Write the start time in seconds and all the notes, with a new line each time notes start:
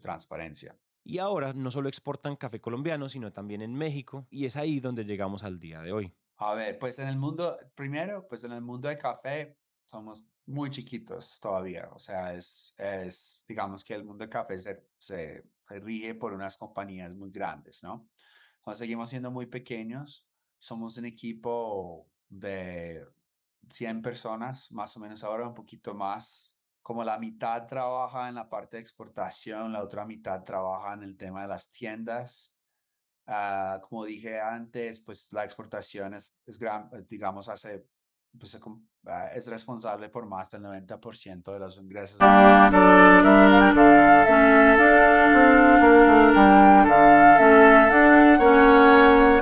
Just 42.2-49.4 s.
42.20 G3 A#3 D4 G4
42.70 F#3 D4 A4 D5
43.23 G3 A#4 E5
43.51 F5
43.60 G5
43.74 D3 A4 F5
44.24 A3 C#4 E5
44.77 D4 F5
45.33 C4
45.80 A#3 A#4
46.06 A3
46.34 G3 G5
46.83 D3 A4 F5
47.36 A3 C#4 E5
47.89 D4 F#5
48.38 A#3 C#4 C#5